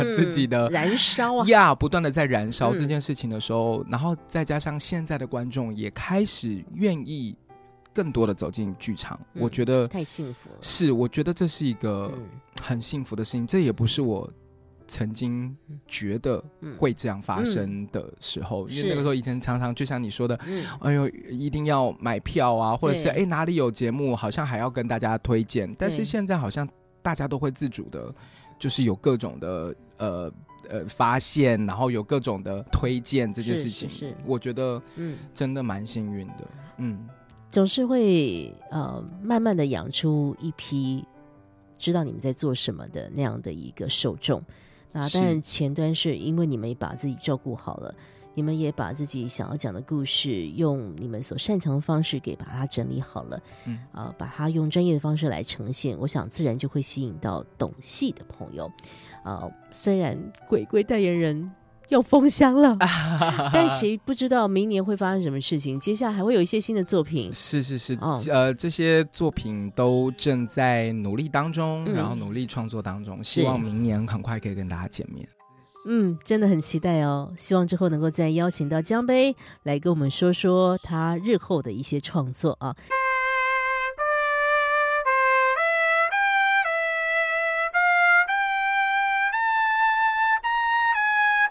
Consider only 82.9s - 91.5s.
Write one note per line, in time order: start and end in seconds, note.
82.90 83.95 C5
83.97 85.05 D5
85.05 85.56 C5
85.56 86.09 E5
86.11 86.64 G5
86.64 87.71 E5
87.73 88.26 F5
88.27 89.32 G5
89.32 90.39 A5
90.43 90.94 A#5
90.94 91.48 G#5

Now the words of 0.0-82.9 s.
自己的燃烧啊， 呀，不断的在燃烧嗯。这件事情的时候，然后再加上现在的观众也开始愿意更多的走进剧场，嗯我觉得太幸福了。是，我觉得这是一个嗯。很幸福的事情，这也不是我曾经觉得嗯。会这样发生的时候，因为那个时候以前常常就像你说的，嗯，哎呦，一定要买票啊，或者是哎哪里有节目，好像还要跟大家推荐。但是现在好像大家都会自主的，就是有各种的呃呃发现，然后有各种的推荐这件事情，是是。我觉得嗯，真的蛮幸运的。嗯，总是会呃慢慢的养出一批知道你们在做什么的那样的一个受众。啊，是当然前端是因为你们也把自己照顾好了，你们也把自己想要讲的故事用你们所擅长的方式给把它整理好了，嗯啊、把它用专业的方式来呈现，我想自然就会吸引到懂戏的朋友。啊、虽然鬼鬼代言人要封箱了，但谁不知道明年会发生什么事情？接下来还会有一些新的作品。是是是，哦呃，这些作品都正在努力当中，嗯然后努力创作当中，希望明年很快可以跟大家见面。嗯，真的很期待哦。希望之后能够再邀请到江杯来跟我们说说他日后的一些创作啊。